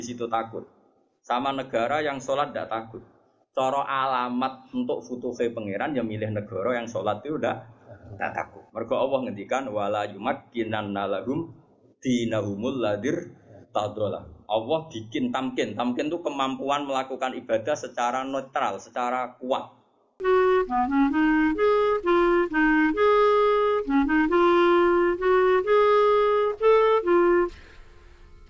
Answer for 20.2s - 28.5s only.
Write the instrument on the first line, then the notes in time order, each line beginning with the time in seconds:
clarinet
20.20 F#4
20.66 B3
20.87 C#4
21.09 D#4
21.55 G#4
22.03 F4
22.50 D#4
22.93 G#4
23.84 C#4
24.05 D#4
24.28 F4
25.18 F#4
25.64 G#4
26.59 A4
27.02 F4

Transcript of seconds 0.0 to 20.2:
situ takut, sama negara yang sholat tidak takut. Coro alamat untuk futuhe pangeran yang milih negara yang sholat itu udah tak takut. Mergo Allah ngendikan wala yumat kinan nalagum dinahumul ladir tadola. Allah bikin tamkin. Tamkin itu kemampuan melakukan ibadah secara netral, secara kuat.